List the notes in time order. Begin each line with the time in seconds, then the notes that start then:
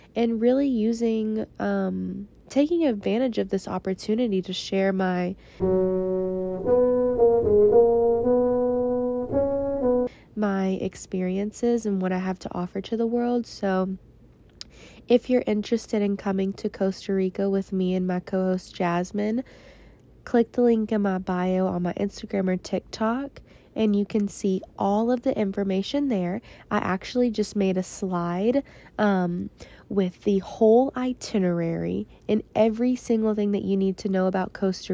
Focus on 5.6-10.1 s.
5.60 F#3
6.65 B3
7.17 A#3
7.44 G#3
7.71 A#3
8.23 B3
9.31 C#4
9.81 B3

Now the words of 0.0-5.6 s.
and really using, um, taking advantage of this opportunity to share my